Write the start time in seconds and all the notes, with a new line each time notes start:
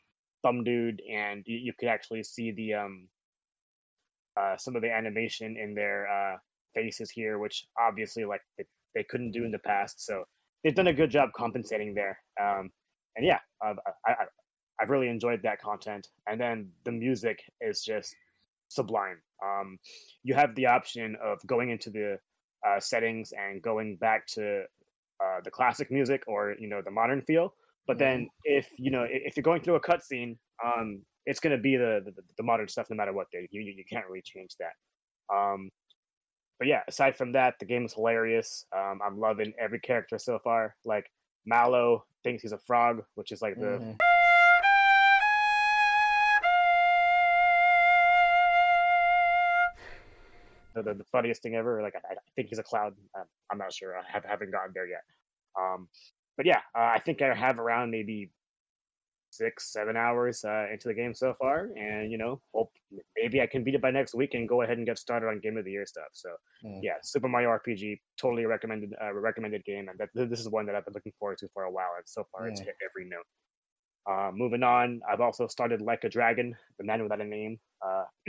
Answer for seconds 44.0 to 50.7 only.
44.00 F5
44.62 G5
45.20 G#5
46.42 F5